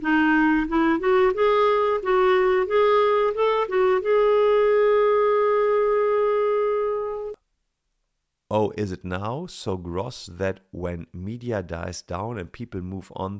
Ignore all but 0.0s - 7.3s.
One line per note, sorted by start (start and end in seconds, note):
0.00 0.67 D#4
0.67 0.99 E4
0.99 1.32 F#4
1.33 2.00 G#4
2.02 2.66 F#4
2.66 3.33 G#4
3.34 3.67 A4
3.68 4.01 F#4
4.01 7.34 G#4